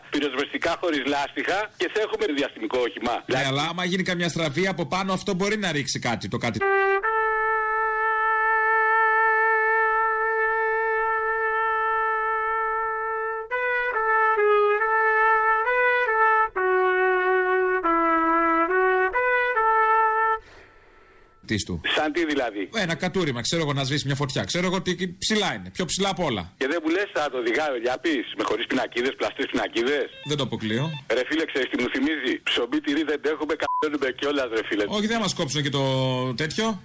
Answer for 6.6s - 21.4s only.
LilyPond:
\new Staff \with { instrumentName = "trumpet" } { \time 4/4 \tempo 4 = 139 g'4 a'2.~ | a'1~ | a'1~ | a'1 |
b'4 a'4 gis'4 a'4~ | a'4 b'4 a'4 fis'4~ | fis'2 e'2 | fis'4 b'4 a'2 | }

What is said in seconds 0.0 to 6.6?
Πυροσβεστικά χωρίς λάστιχα και θα έχουμε διαστημικό όχημα. Ναι, αλλά άμα γίνει καμιά στραβή από πάνω, αυτό μπορεί να ρίξει κάτι, το κάτι